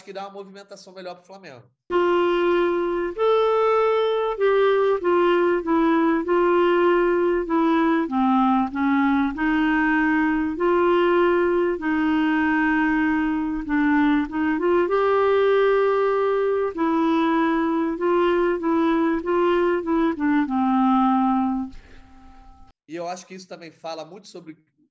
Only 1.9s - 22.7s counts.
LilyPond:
\new Staff \with { instrumentName = "clarinet" } { \time 4/4 \tempo 4 = 97 f'2 a'2 | g'4 f'4 e'4 f'4~ | f'4 e'4 c'4 cis'4 | dis'2 f'2 |
dis'2. d'4 | dis'8 f'8 g'2. | e'2 f'4 e'4 | f'4 e'8 d'8 c'2 | }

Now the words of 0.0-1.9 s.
que dá uma movimentação melhor para o Flamengo.